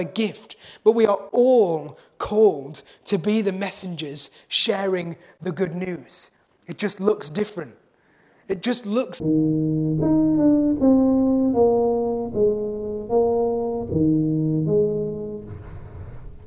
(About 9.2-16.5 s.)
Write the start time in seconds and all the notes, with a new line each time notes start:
9.20 D#3
10.01 D#4
10.37 D4
10.79 C4
11.53 A#3
12.33 G#3
13.09 A#3
13.91 D#3
14.65 G#3